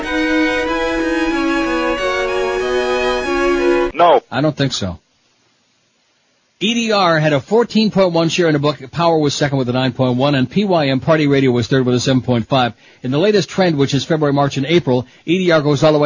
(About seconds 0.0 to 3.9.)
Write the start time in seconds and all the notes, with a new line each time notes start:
0.00 D#4 B4 F#5
0.67 E4 G#5
1.01 D#4
1.31 C#4 C#5
1.64 B3
1.97 A#3 F#4 F#5
2.27 G#5
2.60 B3 D#5
3.24 C#4 F4 C#5
3.58 B4